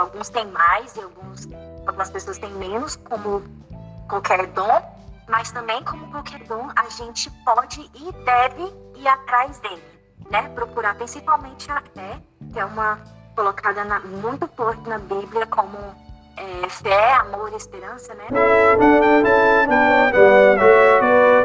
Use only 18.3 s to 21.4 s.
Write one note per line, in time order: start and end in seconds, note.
18.30 18.75 C#4
18.30 18.77 E4
18.30 19.67 A4
18.30 18.79 E5
18.77 19.22 D4
18.77 19.23 D4
18.77 19.01 F#5
19.01 19.23 G5
19.22 19.68 C#4
19.22 19.65 E4
19.22 19.69 A5
19.65 20.13 B3
19.65 20.10 D4
19.65 19.87 B4
19.65 20.12 G5
19.87 20.10 C#5
20.11 20.60 G3
20.11 20.56 B3
20.11 20.57 D5
20.11 20.56 F#5
20.56 21.00 A3
20.56 21.45 F#4
20.56 21.02 C#5
20.56 21.01 E5
21.00 21.45 B3
21.00 21.45 B4
21.00 21.45 D5